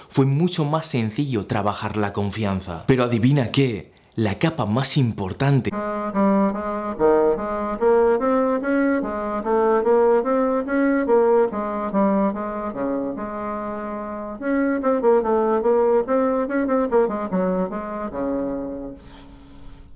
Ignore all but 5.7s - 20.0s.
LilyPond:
\new Staff \with { instrumentName = "bassoon" } { \time 4/4 \tempo 4 = 145 gis4 g4 gis4 dis4 | gis4 ais4 c'4 cis'4 | gis4 a4 ais4 c'4 | cis'4 ais4 gis4 g4 |
gis4 cis4 gis2~ | gis4 cis'4 c'8 ais8 a4 | ais4 c'4 cis'8 c'8 ais8 gis8 | fis4 gis4 cis2 | }